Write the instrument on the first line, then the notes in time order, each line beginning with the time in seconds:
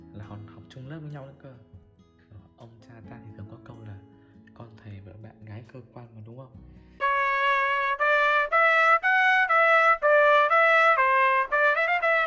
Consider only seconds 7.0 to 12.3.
trumpet
7.00 C#5
7.98 D5
8.51 E5
9.02 F#5
9.48 E5
10.02 D5
10.49 E5
10.97 C5
11.51 D5
11.75 E5
11.87 F5
12.01 E5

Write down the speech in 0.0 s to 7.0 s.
là còn học chung lớp với nhau nữa cơ. Ông cha ta thì thường có câu là con thầy vợ bạn gái cơ quan mà đúng không?